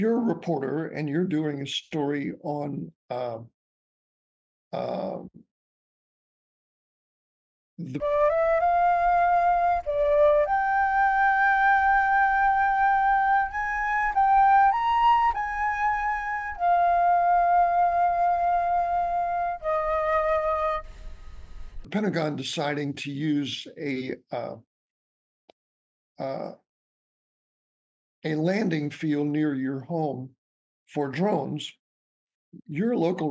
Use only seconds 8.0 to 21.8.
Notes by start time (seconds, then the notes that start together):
8.00 D5
8.29 E5
8.59 F5
9.85 D5
10.45 G5
13.51 G#5
14.14 G5
14.71 A#5
15.34 G#5
16.56 F5
19.60 D#5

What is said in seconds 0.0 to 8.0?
you're a reporter and you're doing a story on uh, the